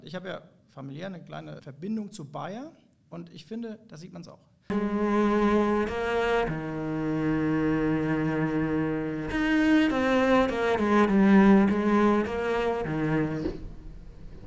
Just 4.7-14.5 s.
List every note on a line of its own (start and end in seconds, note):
4.70 5.87 G#3
5.87 6.47 A#3
6.48 9.30 D#3
9.30 9.90 D#4
9.90 10.49 C4
10.49 10.78 A#3
10.79 11.08 G#3
11.08 11.67 G3
11.69 12.25 G#3
12.25 12.84 A#3
12.84 13.44 D#3